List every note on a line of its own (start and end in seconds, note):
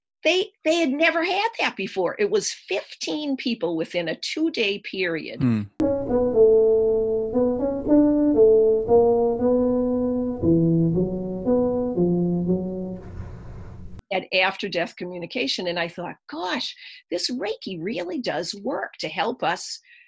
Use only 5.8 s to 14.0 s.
5.80 6.06 C#4
6.09 6.33 B3
6.33 7.33 A3
7.33 7.59 B3
7.59 7.84 C#4
7.87 8.34 D4
8.34 8.86 A3
8.87 9.39 A#3
9.39 10.41 B3
10.42 10.93 E3
10.94 11.45 F#3
11.45 11.95 B3
11.95 12.46 F3
12.46 12.98 F#3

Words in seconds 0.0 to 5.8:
they they had never had that before. It was 15 people within a two-day period mm.